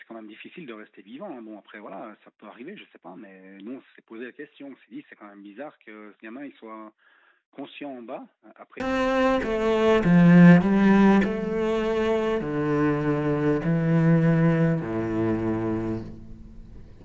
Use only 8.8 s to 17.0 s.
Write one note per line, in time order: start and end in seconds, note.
8.80 9.40 C4
9.43 10.03 A3
10.04 10.61 F3
10.61 11.21 G3
11.24 12.41 A3
12.41 13.61 D3
13.64 14.81 E3
14.81 16.01 A2